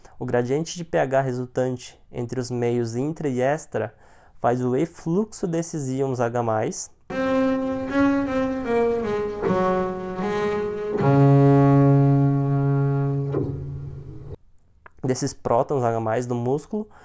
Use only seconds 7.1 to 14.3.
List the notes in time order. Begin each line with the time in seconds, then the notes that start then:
7.10 C4
7.89 C#4
8.26 C4
8.64 A#3
9.03 G#3
9.46 F#3
10.22 G#3
11.00 C#3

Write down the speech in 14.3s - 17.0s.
desses prótons H+, do músculo